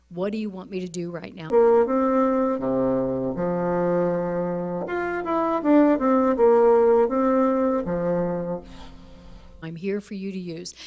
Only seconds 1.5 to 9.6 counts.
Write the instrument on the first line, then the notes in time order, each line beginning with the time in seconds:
bassoon
1.50 A#3
1.85 C4
2.59 C3
3.35 F3
4.86 F4
5.24 E4
5.62 D4
5.98 C4
6.36 A#3
7.08 C4
7.85 F3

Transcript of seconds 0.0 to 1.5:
What do you want me to do right now?